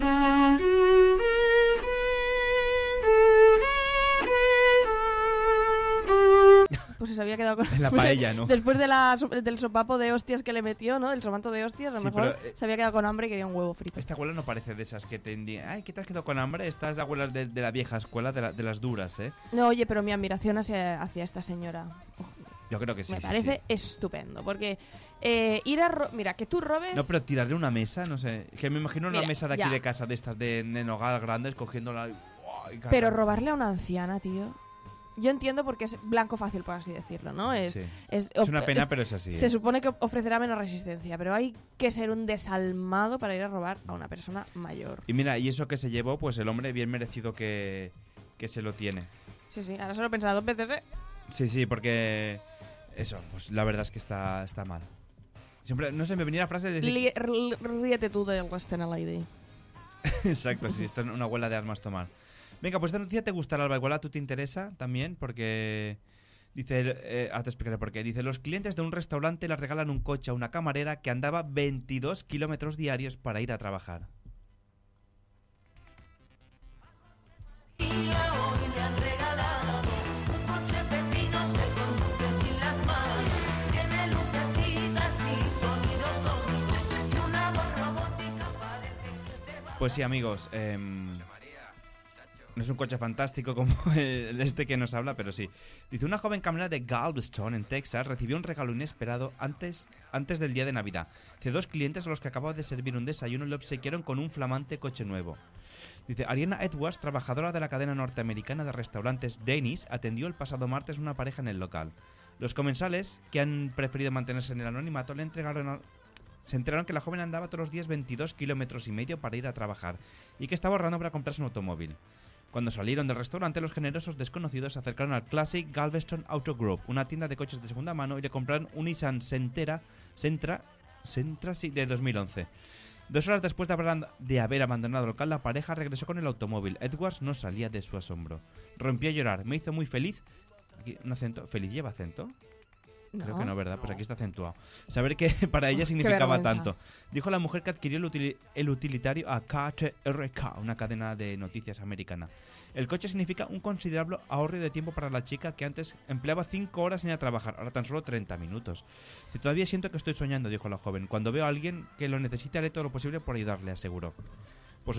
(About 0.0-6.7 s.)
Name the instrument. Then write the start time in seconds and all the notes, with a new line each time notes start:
viola
0.00 C#4
0.59 F#4
1.18 A#4
1.82 B4
3.02 A4
3.61 C#5
4.26 B4
4.84 A4
6.07 G4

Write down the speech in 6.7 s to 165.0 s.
Pues se había quedado con... En la paella, ¿no? Después de la, del sopapo de hostias que le metió, ¿no? Del somato de hostias, a lo Sí, mejor pero, eh, se había quedado con hambre y quería un huevo frito. Esta abuela no parece de esas que te indican, ay, ¿qué te has quedado con hambre? Esta es de abuelas de, de la vieja escuela, de, la- de las duras, ¿eh? No, oye, pero mi admiración hacia, hacia esta señora Yo creo que sí, me sí, parece sí. estupendo. Porque eh, ir a... ro- Mira, que tú robes... No, pero tirarle una mesa, no sé. Que me imagino una Mira, mesa de aquí ya. de casa, de estas de, de nogal grandes, cogiéndola Pero robarle a una anciana, tío. Yo entiendo porque es blanco fácil, por así decirlo, ¿no? Es, Sí. es, Es una pena, pero es así, Se ¿eh? supone que ofrecerá menos resistencia, pero hay que ser un desalmado para ir a robar a una persona mayor. Y mira, y eso que se llevó, pues el hombre bien merecido que, que se lo tiene. Sí, sí, ahora solo he pensado dos veces, ¿eh? Sí, sí, porque eso, pues la verdad es que está, está mal. Siempre, no sé, me venía la frase de decir... Ríete tú del Western Lady. Exacto, sí, está en una abuela de armas tomar. Venga, pues esta noticia te gustará, Alba. Igual a tú te interesa también, porque. Dice, eh, ahora te explicaré por qué. Dice, los clientes de un restaurante le regalan un coche a una camarera que andaba 22 kilómetros diarios para ir a trabajar. Pues sí, amigos. em, no es un coche fantástico como el este que nos habla, pero sí. Dice, una joven camarera de Galveston, en Texas, recibió un regalo inesperado antes, antes del día de Navidad. Dice, dos clientes a los que acababa de servir un desayuno le obsequiaron con un flamante coche nuevo. Dice, Ariana Edwards, trabajadora de la cadena norteamericana de restaurantes Denny's, atendió el pasado martes una pareja en el local. Los comensales, que han preferido mantenerse en el anonimato, le entregaron se enteraron que la joven andaba todos los días 22 kilómetros y medio para ir a trabajar y que estaba ahorrando para comprarse un automóvil. Cuando salieron del restaurante, los generosos desconocidos se acercaron al Classic Galveston Auto Group, una tienda de coches de segunda mano, y le compraron un Nissan Sentra, Sentra, Sentra sí, de 2011. Dos horas después de haber, de haber abandonado el local, la pareja regresó con el automóvil. Edwards no salía de su asombro. Rompió a llorar. Me hizo muy feliz. Aquí, un acento. ¿Feliz lleva acento? Creo que no, ¿verdad? Pues aquí está acentuado. Saber que para ella significaba tanto. Dijo la mujer que adquirió el, utili- el utilitario a KTRK, una cadena de noticias americana. El coche significa un considerable ahorro de tiempo para la chica que antes empleaba 5 horas en ir a trabajar, ahora tan solo 30 minutos. Si todavía siento que estoy soñando, dijo la joven. Cuando veo a alguien que lo necesite, haré todo lo posible por ayudarle, aseguró. Pues